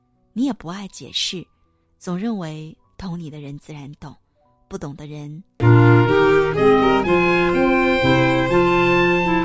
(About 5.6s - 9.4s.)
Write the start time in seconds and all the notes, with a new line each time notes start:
5.60 A#2 D4 F4 A#4
6.05 D#3 D#4 G4
6.53 G#3 C4 G#4 D#5
6.81 G3 A#4
7.03 F3 F4 C5 G#5
7.53 C4 G5
8.00 C3 E4
8.49 F3 F4 A5
9.23 E4